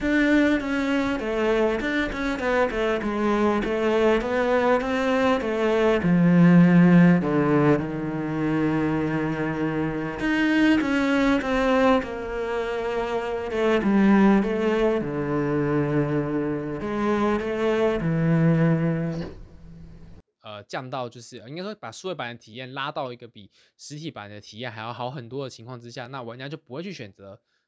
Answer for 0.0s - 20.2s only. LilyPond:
\new Staff \with { instrumentName = "cello" } { \time 4/4 \tempo 4 = 100 d'4 cis'4 a4 d'8 cis'8 | b8 a8 gis4 a4 b4 | c'4 a4 f2 | d4 dis2.~ |
dis4 dis'4 cis'4 c'4 | ais2~ ais8 a8 g4 | a4 d2. | gis4 a4 e2 | }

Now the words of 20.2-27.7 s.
呃降到就是应该说把数位版的体验拉到一个比实体版的体验还要好很多的情况之下，那玩家就不会去选择